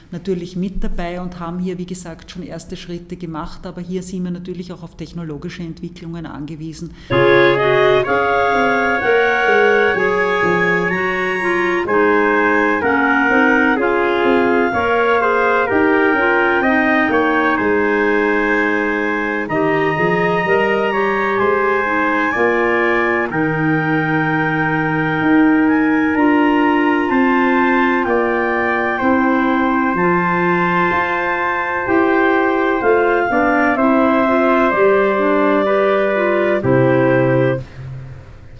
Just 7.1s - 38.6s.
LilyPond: <<
  \new Staff \with { instrumentName = "clarinet" } { \time 4/4 \tempo 4 = 63 cis''8 dis''8 f''4 fis''4 gis''4 | ais''4 gis''4 fis''4 f''4~ | f''4 g''2 gis''4~ | gis''4 ais''2 gis''4~ |
gis''4 g''2~ g''8 gis''8 | ais''4 a''4 g''2 | a''2 g''4 f''4 | e''4 d''2 c''4 | }
  \new Staff \with { instrumentName = "trumpet" } { \time 4/4 gis'4 cis''2.~ | cis''4 c''4 ais'4 gis'4 | cis''8 c''8 ais'4 dis''8 cis''8 c''4~ | c''4 dis''4. cis''8 c''4 |
d''4 ais'2.~ | ais'4 c''4 d''4 c''4~ | c''2.~ c''8 d''8 | c''2 b'4 g'4 | }
  \new Staff \with { instrumentName = "clarinet" } { \time 4/4 f'8 fis'8 gis'4 ais'4 gis'4 | fis'8 f'8 dis'4 cis'8 dis'8 f'4 | ais'8 gis'8 g'8 f'8 dis'2~ | dis'4 g'8 gis'8 ais'8 g'4 dis'8 |
f'4 dis'2. | f'2. e'4 | f'2 g'4 f'8 d'8 | e'8 f'8 g'8 d'8 g'8 f'8 e'4 | }
  \new Staff \with { instrumentName = "tuba" } { \time 4/4 cis4 cis'8 c'8 ais8 gis8 fis8 f8 | fis4 gis4 ais8 c'8 cis'8 c'8 | ais4 dis'8 cis'8 c'8 ais8 gis4~ | gis4 dis8 f8 g4 gis4 |
ais4 dis2 dis'4 | d'4 c'4 ais4 c'4 | f4 f'4 e'4 a8 b8 | c'4 g2 c4 | }
>>